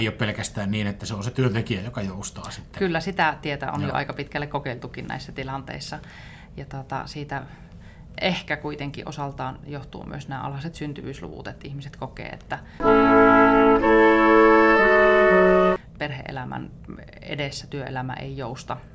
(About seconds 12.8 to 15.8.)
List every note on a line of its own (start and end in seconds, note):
12.80 13.80 A2
12.80 13.80 C#4
12.80 13.78 E4
12.80 13.81 A4
13.80 14.78 A3
13.80 14.78 E4
13.80 15.76 A4
13.80 14.76 C#5
14.76 15.27 G#3
14.76 15.76 F#4
14.76 15.74 D#5
15.29 15.76 F#3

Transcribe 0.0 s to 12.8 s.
Ei ole pelkästään niin, että se on se työntekijä, joka joustaa sitten. Kyllä, sitä tietä on Joo. jo aika pitkälle kokeiltukin näissä tilanteissa. Ja tota, siitä ehkä kuitenkin osaltaan johtuu myös nämä alhaiset syntyvyysluvut, että ihmiset kokee, että